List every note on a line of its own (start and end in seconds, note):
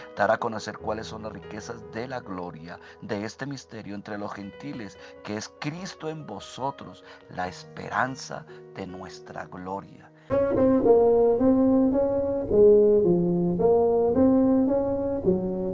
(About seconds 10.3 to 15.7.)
10.30 10.55 C#4
10.56 10.83 C4
10.85 11.38 A#3
11.38 11.92 C4
11.92 12.46 C#4
12.51 13.04 G#3
13.04 13.58 F3
13.59 14.13 A#3
14.15 14.67 C4
14.67 15.21 C#4
15.24 15.73 F#3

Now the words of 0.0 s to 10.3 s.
Dar a conocer cuáles son las riquezas de la gloria de este misterio entre los gentiles, que es Cristo en vosotros, la esperanza de nuestra gloria